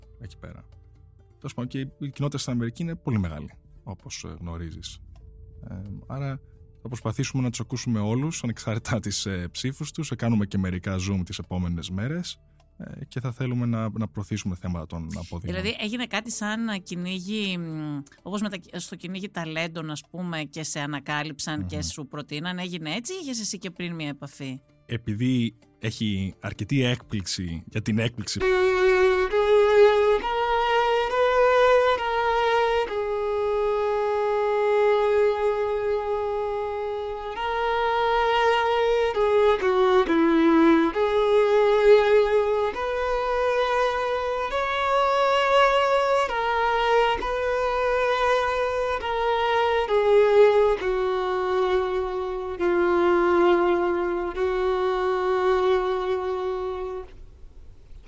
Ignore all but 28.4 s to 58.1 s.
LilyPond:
\new Staff \with { instrumentName = "violin" } { \time 4/4 \tempo 4 = 67 fis'4 gis'4 ais'4 b'4 | ais'4 gis'2.~ | gis'2 ais'2 | gis'8 fis'8 e'4 gis'2 |
b'2 cis''2 | ais'4 b'2 ais'4 | gis'4 fis'2 f'4~ | f'4 fis'2. | }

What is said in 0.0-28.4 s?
εκεί πέρα. Τέλος πάντων και η κοινότητα στην Αμερική είναι πολύ μεγάλη, όπως ε, γνωρίζεις. Ε, άρα θα προσπαθήσουμε να τους ακούσουμε όλους ανεξάρτητα τι ε, ψήφους τους. Θα κάνουμε και μερικά Zoom τις επόμενες μέρες. Ε, και θα θέλουμε να, να προωθήσουμε θέματα των αποδείγματων. Δηλαδή έγινε κάτι σαν κυνήγι, όπως με τα, στο κυνήγι ταλέντων ας πούμε και σε ανακαλυψαν και σου προτείναν, έγινε έτσι ή είχες εσύ και πριν μια επαφή; Επειδή έχει αρκετή έκπληξη για την έκπληξη